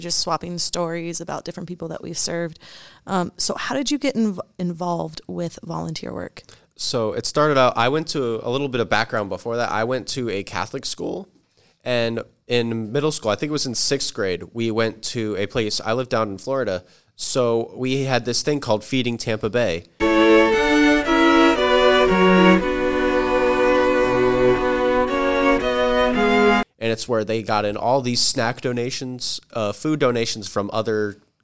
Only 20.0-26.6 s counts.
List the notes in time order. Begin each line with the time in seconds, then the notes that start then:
20.00 A3 E4 A4 C#5
20.52 D4 F#5
21.04 C#4 E4 A#4 E5
21.55 B3 F#4 B4 D5
22.06 F#3 A#4 C#5
22.36 E4
22.58 B3 D4 F#4 B4
24.03 B2
24.57 B3
25.08 A#3 C#4 C#5
25.60 B3 D#5
26.14 G#3 G#4 F5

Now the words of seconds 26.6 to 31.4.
and it's where they got in all these snack donations, uh, food donations from other